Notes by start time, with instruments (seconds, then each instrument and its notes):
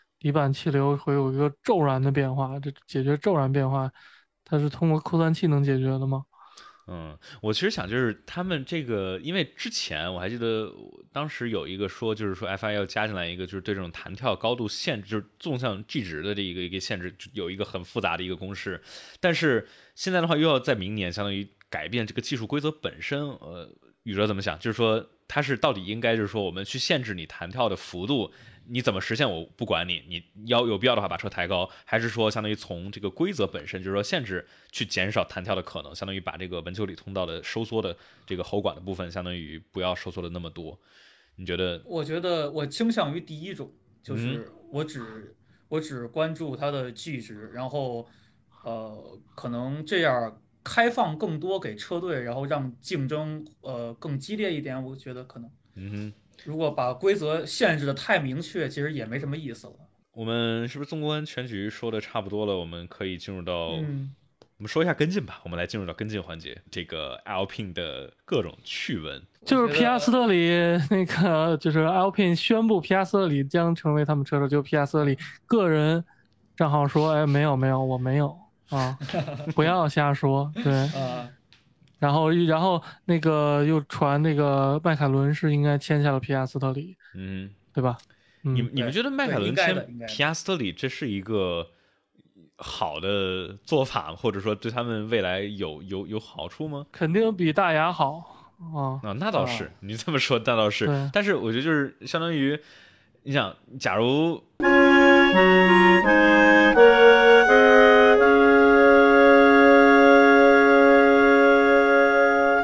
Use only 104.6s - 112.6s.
104.60 bassoon C#4, clarinet F4 C#5 G#5
105.32 bassoon F#3, clarinet F#4 A#5
105.65 clarinet F4
106.01 bassoon G#3, clarinet D#4 C5 G#5
106.74 bassoon A#3, clarinet A#4 C#5 F#5
107.45 bassoon C4, clarinet G#4 D#5
108.16 bassoon C#4, clarinet C#5 F5